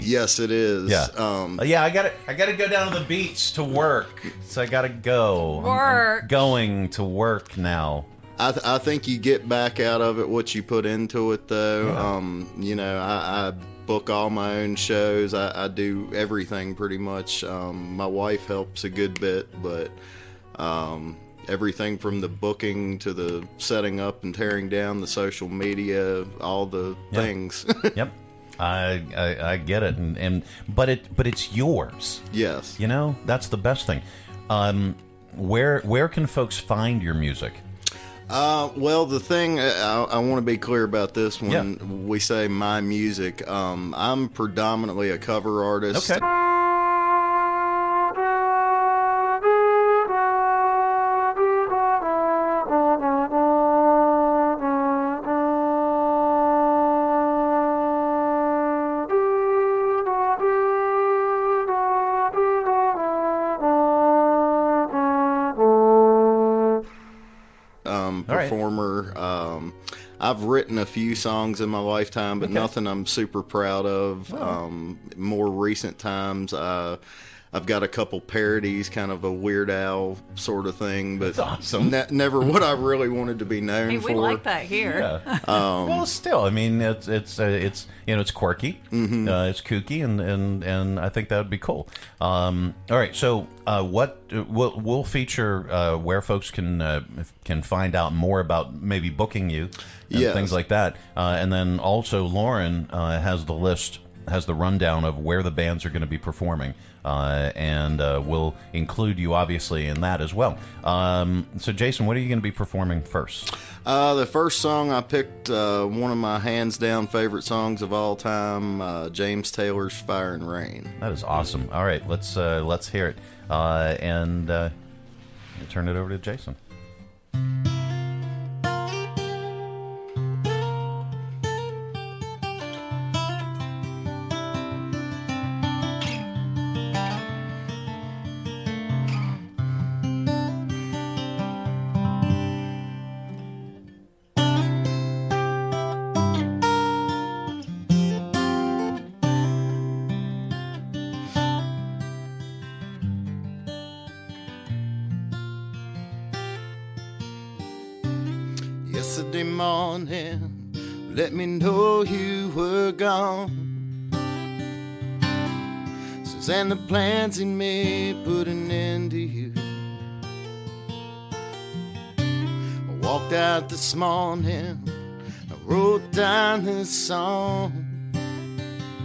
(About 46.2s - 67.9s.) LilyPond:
\new Staff \with { instrumentName = "trombone" } { \time 4/4 \tempo 4 = 93 f'2. fis'4~ | fis'4 gis'4 fis'2 | g'8 fis'8 e'4 d'8 cis'8 d'4~ | d'4 cis'4 d'2~ |
d'1 | g'4. fis'8 g'2 | fis'4 g'8 fis'8 e'4 d'4~ | d'4 cis'4 a2 | }